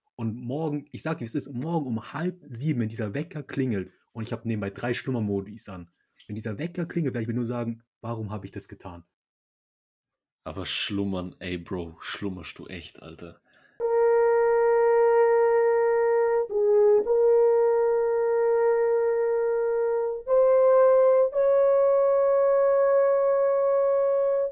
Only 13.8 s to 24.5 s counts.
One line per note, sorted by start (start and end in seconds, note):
13.80 16.48 A#4
16.49 17.03 G#4
17.05 20.26 A#4
20.26 21.32 C5
21.32 24.52 C#5